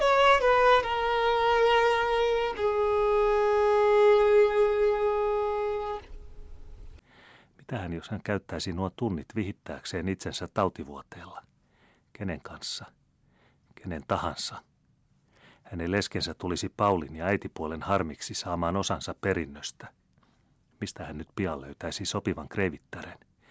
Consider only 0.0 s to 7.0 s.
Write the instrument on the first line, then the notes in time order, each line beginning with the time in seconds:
violin
0.00 C#5
0.41 B4
0.82 A#4
2.56 G#4